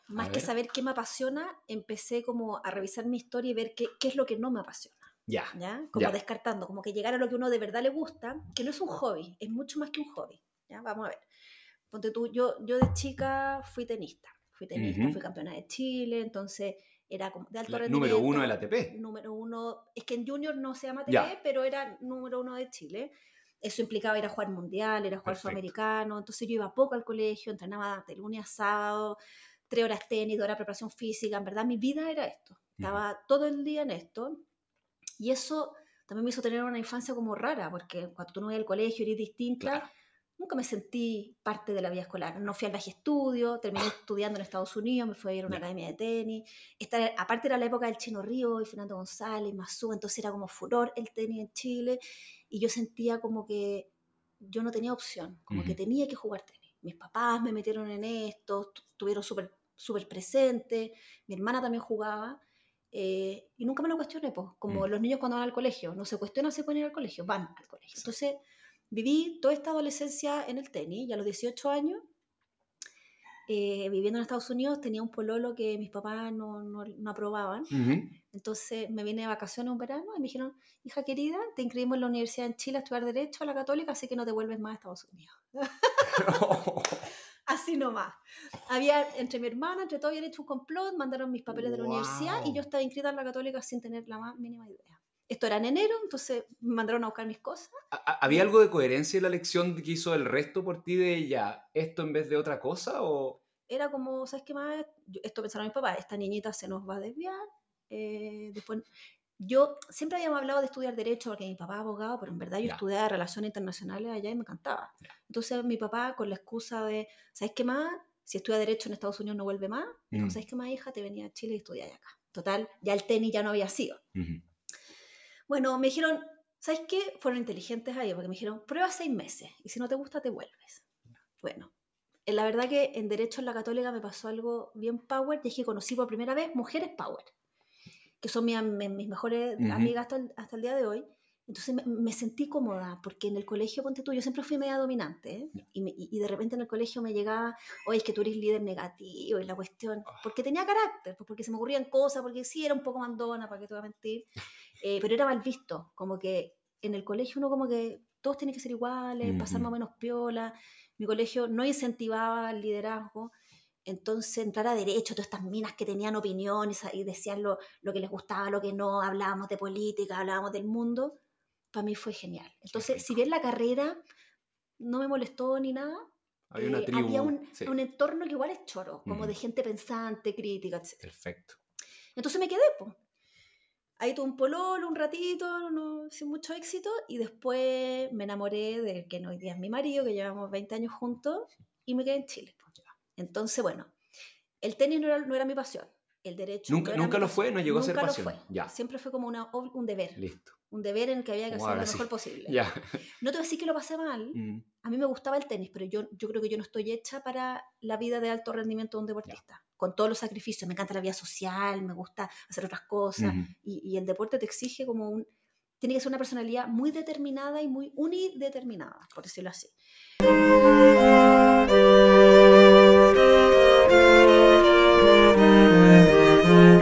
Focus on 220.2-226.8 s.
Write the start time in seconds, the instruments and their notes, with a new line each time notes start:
220.20 cello G#3, clarinet D#4, horn C5, violin C5
220.59 clarinet D4
220.95 clarinet C4, horn F5
221.67 cello G3, clarinet G4, horn B4, violin D5
223.13 cello C4, horn C5, violin D#5
223.52 cello A#3
223.87 cello A3, clarinet F4, violin F5
224.27 violin D#5
224.60 cello A#3, horn A#4, violin D5
225.01 cello G#3
225.34 cello G3, clarinet D#4, violin D#5
225.70 cello F3
226.08 cello D#3, clarinet G4
226.42 cello F3, clarinet F4, horn G#4